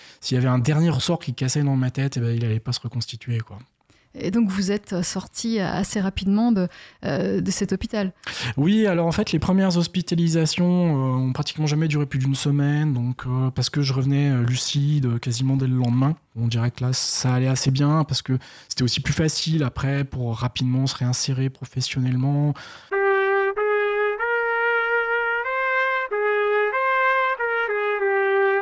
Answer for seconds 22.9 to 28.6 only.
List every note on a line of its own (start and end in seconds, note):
22.91 23.55 G4
23.56 24.18 G#4
24.18 25.44 A#4
25.44 26.08 C5
26.11 26.72 G#4
26.72 27.36 C5
27.38 27.68 A#4
27.68 28.00 G#4
28.00 28.62 G4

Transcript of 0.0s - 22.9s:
s'il y avait un dernier ressort qui cassait dans ma tête, eh ben, il allait pas se reconstituer. quoi. Et donc vous êtes sorti assez rapidement de, euh, de cet hôpital. Oui, alors en fait les premières hospitalisations euh, ont pratiquement jamais duré plus d'une semaine, donc euh, parce que je revenais lucide quasiment dès le lendemain. On dirait que là ça allait assez bien parce que c'était aussi plus facile après pour rapidement se réinsérer professionnellement